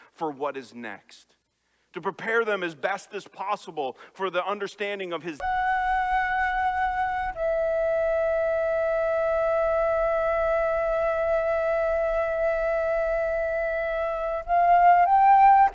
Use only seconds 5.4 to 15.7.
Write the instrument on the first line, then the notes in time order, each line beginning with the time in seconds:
flute
5.40 F#5
7.34 E5
14.46 F5
15.05 G5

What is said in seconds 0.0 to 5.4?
for what is next. To prepare them as best as possible for the understanding of his